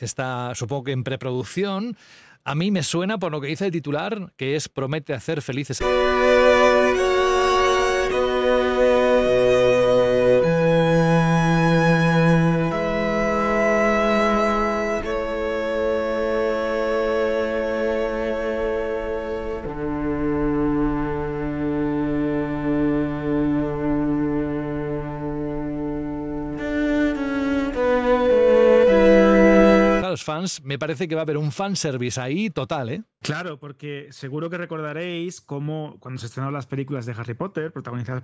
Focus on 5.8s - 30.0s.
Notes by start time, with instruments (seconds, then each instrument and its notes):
5.80 cello B3, viola F#4, violin B4 D5
6.93 cello A#3, violin C#5 F#5
8.10 cello B3, violin B4 D#5
9.26 cello B2
10.40 cello E3, viola E4, violin G#5
12.71 cello G#3, violin E5
15.02 cello A3, violin A4 C#5
19.64 cello D3, viola D4, violin F#5
26.58 cello D4
27.15 cello C#4
27.74 cello B3, violin B4
28.30 cello A3
28.86 cello G3, viola E4, violin E5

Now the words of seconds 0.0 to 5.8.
está supongo que en preproducción, a mí me suena por lo que dice el titular, que es promete hacer felices